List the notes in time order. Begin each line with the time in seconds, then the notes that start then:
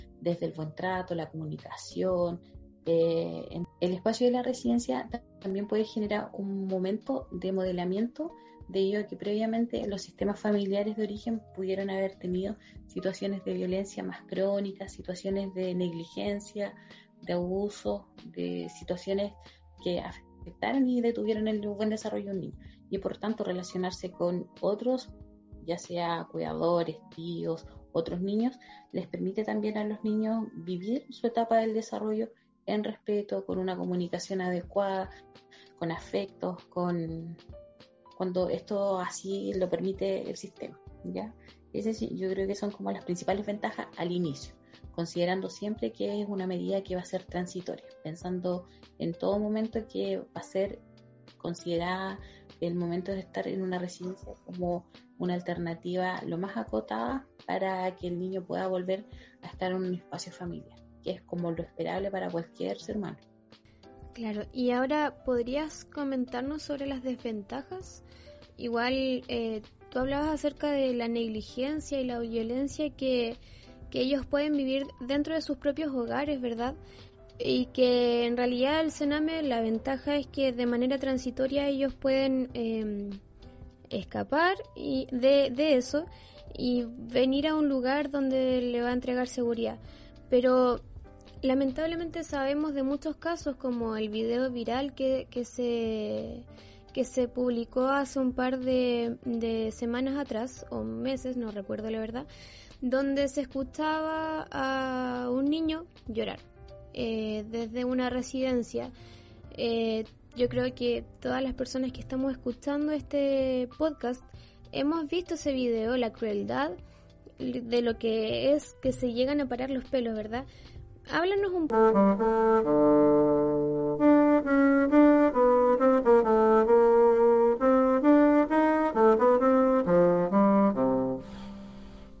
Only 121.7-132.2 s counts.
121.70 A3
121.92 G3
122.18 A3
122.63 D3
123.97 D4
124.44 C#4
124.89 D4
125.32 B3
125.78 C4
126.04 A#3
126.23 A3
126.66 A#3
127.59 C4
128.01 D4
128.49 D#4
128.94 A3
129.18 B3
129.39 C4
129.85 F3
130.30 G3
130.73 C3